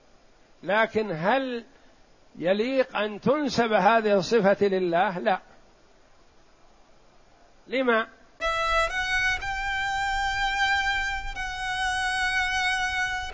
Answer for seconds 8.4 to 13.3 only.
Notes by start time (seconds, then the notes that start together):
8.40 E5
8.90 F#5
9.41 G5
11.35 F#5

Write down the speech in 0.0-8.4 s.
لكن هل يليق أن تنسب هذه الصفة لله؟ لا. لما؟